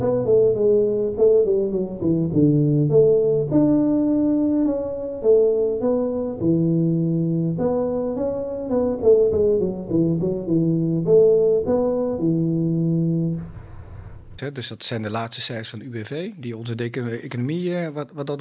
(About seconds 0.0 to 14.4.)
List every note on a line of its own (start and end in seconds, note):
0.00 0.25 B3
0.25 0.54 A3
0.54 1.13 G#3
1.17 1.45 A3
1.45 1.71 G3
1.71 2.00 F#3
2.01 2.30 E3
2.32 2.89 D3
2.89 3.47 A3
3.51 4.65 D4
4.65 5.22 C#4
5.22 5.80 A3
5.80 6.38 B3
6.40 7.56 E3
7.58 8.16 B3
8.16 8.69 C#4
8.69 8.98 B3
9.02 9.31 A3
9.32 9.59 G#3
9.59 9.88 F#3
9.89 10.19 E3
10.20 10.46 F#3
10.46 11.05 E3
11.05 11.64 A3
11.66 12.19 B3
12.19 13.35 E3